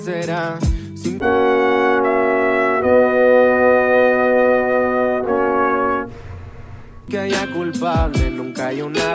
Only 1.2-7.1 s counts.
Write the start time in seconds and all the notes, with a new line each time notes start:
1.20 A#3 C#4 F#4 F#5
2.03 E5
2.80 B3 D#5
5.25 A#3 C#4 C#5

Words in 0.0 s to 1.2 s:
será? Sin